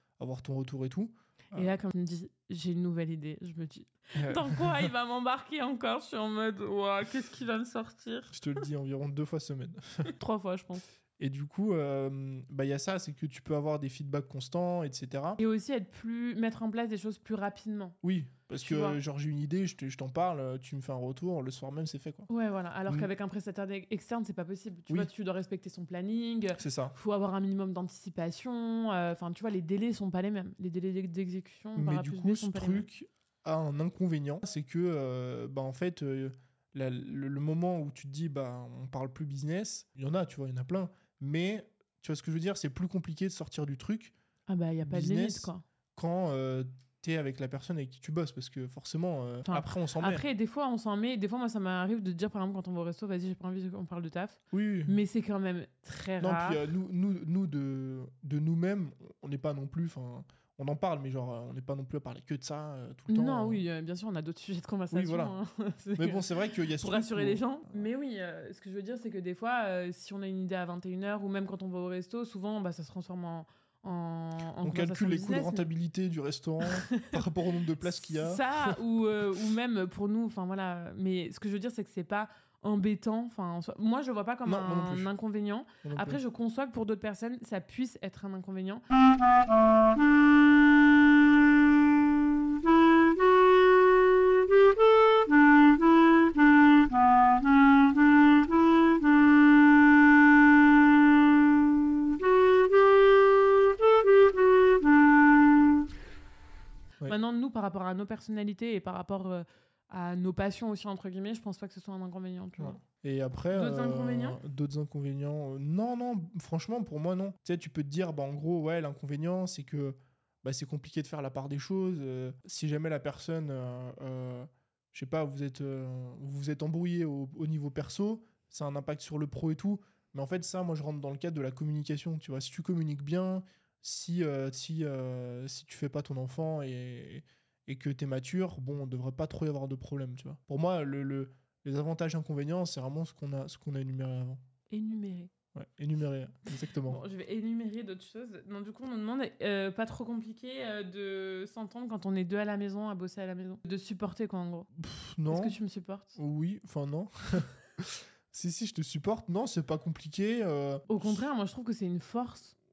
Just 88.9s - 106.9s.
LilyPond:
\new Staff \with { instrumentName = "clarinet" } { \time 4/4 \tempo 4 = 113 c'8 b8 a4 d'2~ | d'2. e'4 | fis'2~ fis'8 g'8 a'4 | d'4 e'4 d'4 b4 |
cis'4 d'4 e'4 d'4~ | d'1~ | d'4 fis'4 g'2 | a'8 g'8 fis'4 d'2 | }